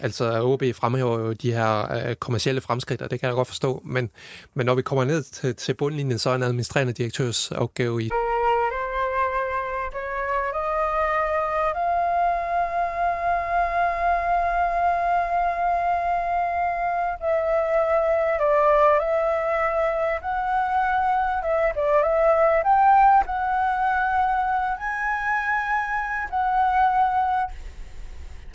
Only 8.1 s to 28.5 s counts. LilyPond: \new Staff \with { instrumentName = "flute" } { \time 4/4 \tempo 4 = 99 ais'4 c''2 cis''4 | dis''2 f''2~ | f''1~ | f''2. e''4~ |
e''4 d''4 e''2 | fis''2 e''8 d''8 e''4 | g''4 fis''2~ fis''8 gis''8~ | gis''2 fis''2 | }